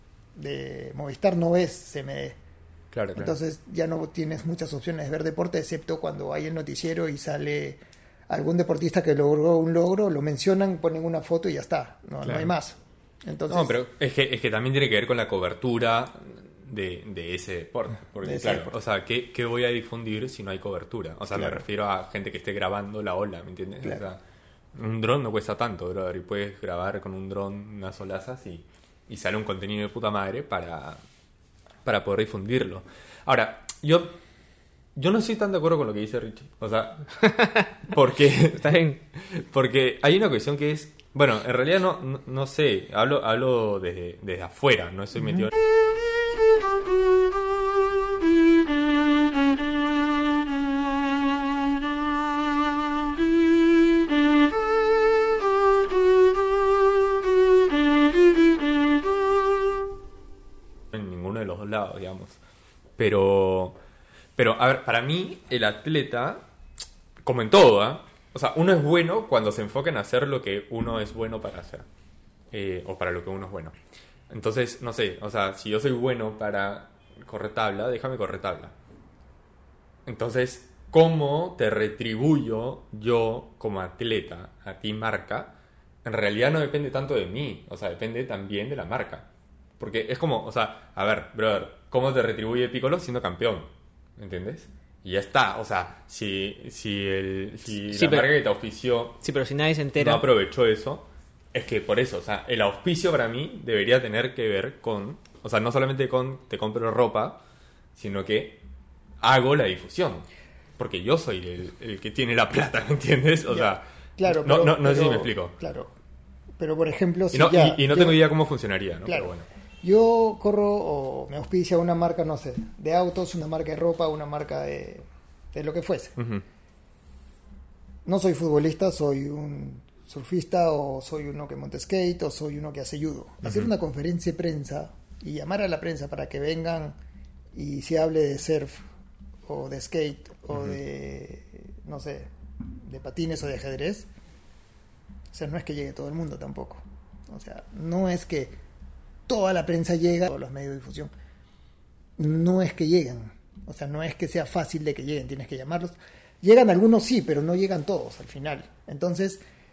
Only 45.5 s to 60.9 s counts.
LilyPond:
\new Staff \with { instrumentName = "viola" } { \time 4/4 \tempo 4 = 133 a'4 ais'4 a'8 g'8 fis'4 | g'2 e'4 d'4~ | d'8 cis'8 d'2 cis'4~ | cis'2 d'2~ |
d'4 e'2 d'4 | a'2 g'4 fis'4 | g'2 fis'4 d'4 | f'8 e'8 d'4 g'2 | }